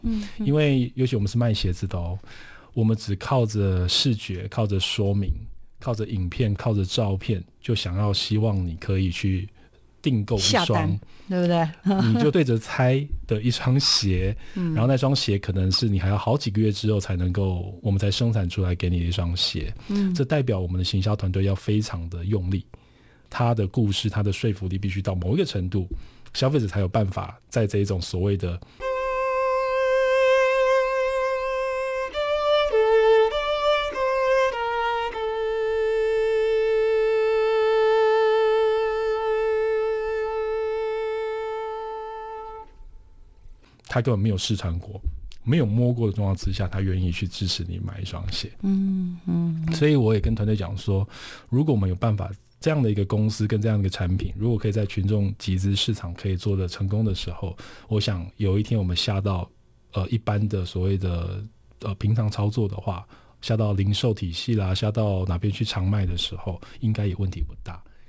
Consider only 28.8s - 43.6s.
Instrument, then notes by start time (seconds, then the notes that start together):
violin
28.80 C5
32.13 D5
32.71 A4
33.31 D5
33.94 C5
34.51 A#4
35.13 A4